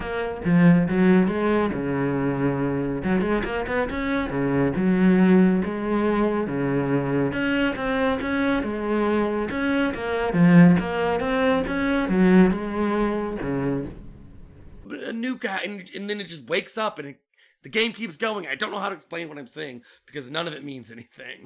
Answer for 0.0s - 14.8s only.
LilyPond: \new Staff \with { instrumentName = "cello" } { \time 4/4 \tempo 4 = 139 ais4 f4 fis4 gis4 | cis2. fis8 gis8 | ais8 b8 cis'4 cis4 fis4~ | fis4 gis2 cis4~ |
cis4 cis'4 c'4 cis'4 | gis2 cis'4 ais4 | f4 ais4 c'4 cis'4 | fis4 gis2 cis4 | }